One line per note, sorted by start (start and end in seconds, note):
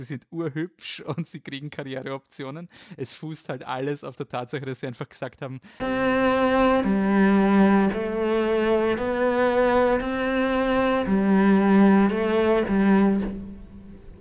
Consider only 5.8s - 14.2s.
5.80 6.83 C4
6.83 7.89 G3
7.93 8.97 A3
8.97 10.00 B3
10.00 11.05 C4
11.06 12.10 G3
12.10 12.62 A3
12.68 13.20 G3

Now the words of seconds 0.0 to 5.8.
sind urhübsch und sie kriegen Karriereoptionen. Es fußt halt alles auf der Tatsache, dass sie einfach gesagt haben,